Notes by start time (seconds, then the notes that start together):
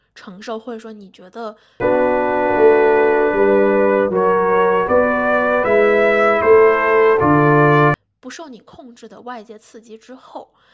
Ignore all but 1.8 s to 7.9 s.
1.80 B3 D4 F#4 B4
2.56 A3
3.33 G3 B4
4.09 F#3 F#4 A#4 C#5
4.85 B3 B4 D5
5.63 G#3 E4 E5
6.41 A3 A4 C5
7.19 D3 F4 D5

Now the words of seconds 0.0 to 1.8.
承受或者说你觉得